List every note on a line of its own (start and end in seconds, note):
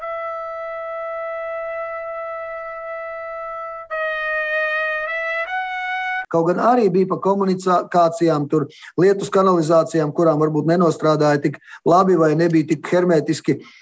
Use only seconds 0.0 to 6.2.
0.00 3.90 E5
3.90 5.06 D#5
5.06 5.45 E5
5.46 6.24 F#5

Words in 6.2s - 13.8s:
Kaut gan arī bija pa komunikācijām, tur lietus kanalizācijām, kurām varbūt nenostrādāja tik labi vai nebija tik hermetiski.